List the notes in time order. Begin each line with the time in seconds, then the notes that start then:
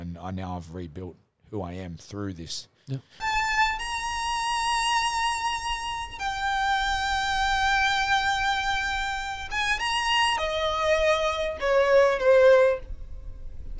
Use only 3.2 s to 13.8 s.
3.20 A5
3.78 A#5
6.18 G5
9.50 G#5
9.79 A#5
10.38 D#5
11.60 C#5
12.19 C5